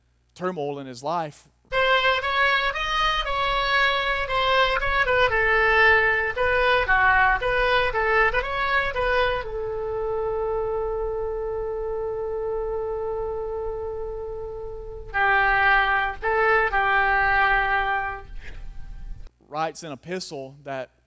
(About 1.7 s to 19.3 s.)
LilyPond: \new Staff \with { instrumentName = "oboe" } { \time 4/4 \tempo 4 = 116 c''4 cis''4 dis''4 cis''4~ | cis''4 c''4 cis''8 b'8 a'4~ | a'4 b'4 fis'4 b'4 | a'8. b'16 cis''4 b'4 a'4~ |
a'1~ | a'1~ | a'2 g'2 | a'4 g'2. | }